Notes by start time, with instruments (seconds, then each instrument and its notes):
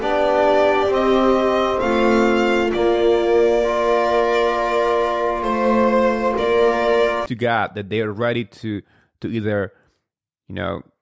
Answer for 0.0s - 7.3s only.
0.00 double bass B3, trombone D4, viola G4, violin D5
0.87 double bass C4, trombone C4, violin D#5
1.79 double bass A3, viola F4, violin F5
2.72 double bass A#3, trombone A#3, violin D5
3.62 trombone F4, viola A#4
5.42 double bass A3, violin C5, viola C5
6.36 double bass A#3, viola A#4, violin D5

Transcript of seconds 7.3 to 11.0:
to God that they are ready to to either, you know,